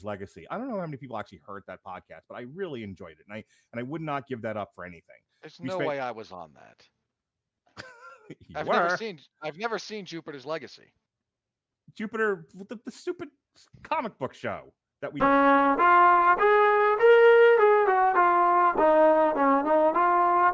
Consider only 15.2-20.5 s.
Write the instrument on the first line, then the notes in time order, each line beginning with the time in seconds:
trombone
15.20 C#4
15.78 F4
16.38 G#4
16.99 A#4
17.58 G#4
17.86 F#4
18.15 F4
18.78 D#4
19.34 C#4
19.64 D#4
19.94 F4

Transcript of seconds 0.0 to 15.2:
legacy. I don't know how many people actually heard that podcast, but I really enjoyed it, and I and I would not give that up for anything. There's We no spent- way I was on that. I've were. never seen I've never seen Jupiter's Legacy. Jupiter, the, the stupid comic book show that we